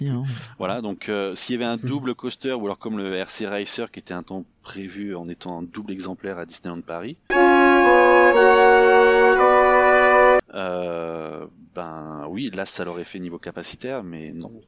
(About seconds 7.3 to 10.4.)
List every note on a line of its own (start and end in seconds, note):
7.30 7.83 C#4
7.30 8.34 F4
7.30 9.35 C#5
7.30 8.33 G#5
7.83 8.32 B3
8.32 9.35 A#3
8.32 10.39 F#4
8.32 9.38 F#5
9.35 10.39 B3
9.35 10.39 B4
9.35 10.39 D5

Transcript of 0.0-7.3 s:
Oui. Hein. Voilà, donc euh, s'il y avait un Mhm. double coaster ou alors comme le RC Racer qui était un temps prévu en étant un double exemplaire à Disneyland Paris,